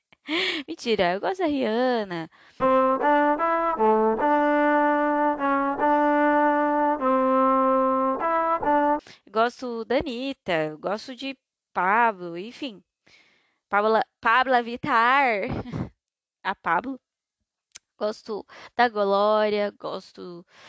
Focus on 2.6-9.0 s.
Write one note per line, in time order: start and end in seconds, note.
2.60 3.00 C4
3.02 3.38 D4
3.38 3.77 E4
3.77 4.17 A3
4.20 5.38 D4
5.38 5.78 C#4
5.79 6.99 D4
6.99 8.19 C4
8.20 8.60 E4
8.63 8.99 D4